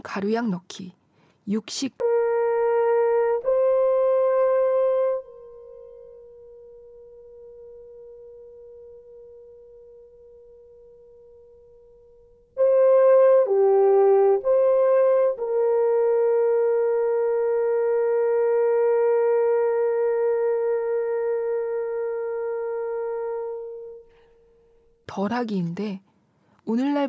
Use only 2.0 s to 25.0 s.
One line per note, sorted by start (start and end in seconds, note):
2.00 3.41 A#4
3.43 5.24 C5
5.24 12.50 A#4
12.56 13.46 C5
13.46 14.40 G4
14.43 15.37 C5
15.38 24.05 A#4